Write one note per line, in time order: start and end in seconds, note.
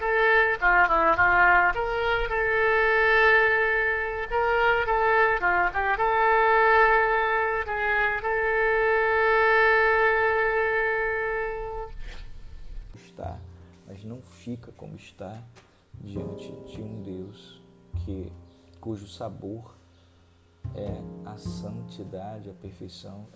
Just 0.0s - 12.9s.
0.00 0.57 A4
0.61 0.88 F4
0.88 1.16 E4
1.16 1.73 F4
1.74 2.29 A#4
2.29 4.27 A4
4.30 4.86 A#4
4.86 5.41 A4
5.41 5.69 F4
5.73 5.97 G4
5.97 7.66 A4
7.66 8.22 G#4
8.22 11.90 A4